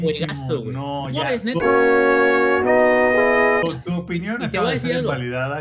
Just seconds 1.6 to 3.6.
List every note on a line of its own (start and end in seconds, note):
1.60 2.62 A#3
1.60 2.63 C#4
1.60 3.13 F#4
1.60 2.62 C#5
2.62 3.63 B3
2.62 3.14 D#4
2.62 3.63 D#5
3.13 3.63 E4
3.13 3.63 G#4